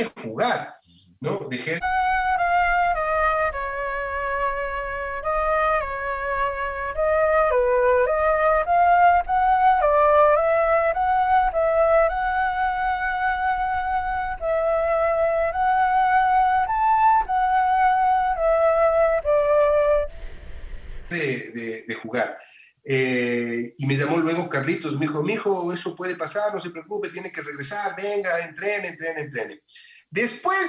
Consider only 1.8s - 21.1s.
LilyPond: \new Staff \with { instrumentName = "flute" } { \time 4/4 \tempo 4 = 105 fis''4 f''4 dis''4 cis''4~ | cis''2 dis''4 cis''4~ | cis''4 dis''4 b'4 dis''4 | f''4 fis''4 d''4 e''4 |
fis''4 e''4 fis''2~ | fis''2 e''2 | fis''2 a''4 fis''4~ | fis''4 e''4. d''4. | }